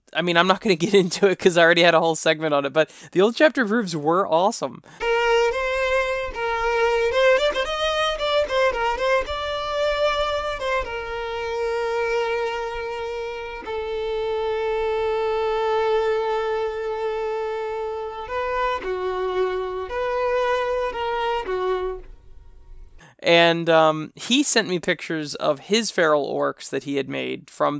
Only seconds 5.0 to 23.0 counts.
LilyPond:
\new Staff \with { instrumentName = "violin" } { \time 4/4 \tempo 4 = 113 ais'4 c''4. ais'4. | c''8 d''16 c''16 dis''4 d''8 c''8 ais'8 c''8 | d''2~ d''8 c''8 ais'4~ | ais'1~ |
ais'16 a'2.~ a'8.~ | a'1~ | a'4 b'4 fis'2 | b'2 ais'4 fis'4 | }